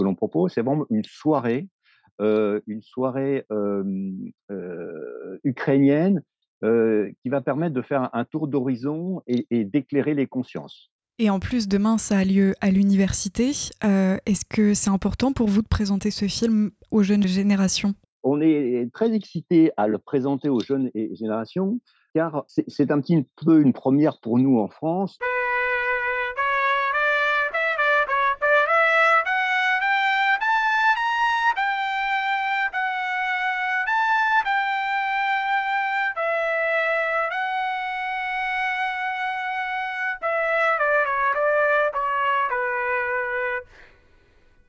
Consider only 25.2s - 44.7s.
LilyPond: \new Staff \with { instrumentName = "trumpet" } { \time 4/4 \tempo 4 = 104 b'2 cis''4 d''4 | e''8 d''8 cis''8 d''8 e''4 fis''4 | g''4 a''4 ais''4 g''4~ | g''4 fis''2 a''4 |
g''2. e''4~ | e''4 fis''2.~ | fis''2 e''4 d''8 cis''8 | d''4 cis''4 b'2 | }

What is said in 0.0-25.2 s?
l'on propose, c'est vraiment une soirée, une soirée ukrainienne euh, qui va permettre de faire un tour d'horizon et, d'éclairer les consciences. Et en plus, demain, ça a lieu à l'université. Euh, est-ce que c'est important pour vous de présenter ce film aux jeunes générations? On est très excité à le présenter aux jeunes générations car c'est un petit peu une première pour nous en France.